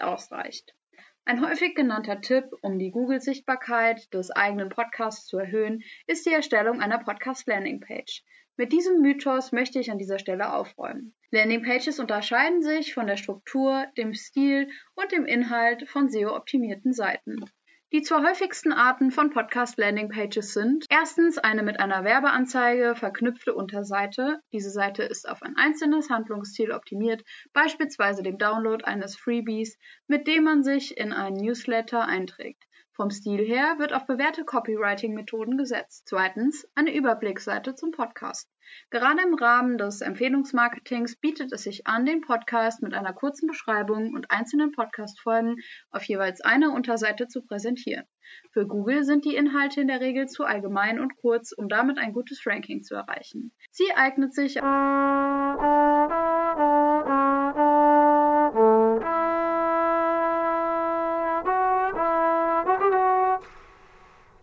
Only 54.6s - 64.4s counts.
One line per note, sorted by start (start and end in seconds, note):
54.60 55.58 C#4
55.60 56.09 D4
56.09 56.56 E4
56.56 57.05 D4
57.06 57.54 C#4
57.54 58.52 D4
58.52 59.01 A3
59.01 61.45 E4
61.45 61.93 F#4
61.95 62.66 E4
62.66 62.78 F#4
62.80 62.91 G4
62.91 63.40 F#4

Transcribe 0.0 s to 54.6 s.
ausreicht. Ein häufig genannter Tipp, um die Google-Sichtbarkeit des eigenen Podcasts zu erhöhen, ist die Erstellung einer Podcast-Landingpage. Mit diesem Mythos möchte ich an dieser Stelle aufräumen. Landingpages unterscheiden sich von der Struktur, dem Stil und dem Inhalt von SEO-optimierten Seiten. Die zwei häufigsten Arten von Podcast-Landing-Pages sind erstens eine mit einer Werbeanzeige verknüpfte Unterseite. Diese Seite ist auf ein einzelnes Handlungsziel optimiert, beispielsweise dem Download eines Freebies, mit dem man sich in einen Newsletter einträgt. Vom Stil her wird auf bewährte Copywriting-Methoden gesetzt. Zweitens eine Überblicksseite zum Podcast. Gerade im Rahmen des Empfehlungsmarketings bietet es sich an, den Podcast mit einer kurzen Beschreibung und einzelnen Podcast-Folgen auf jeweils einer Unterseite zu präsentieren. Für Google sind die Inhalte in der Regel zu allgemein und kurz, um damit ein gutes Ranking zu erreichen. Sie eignet sich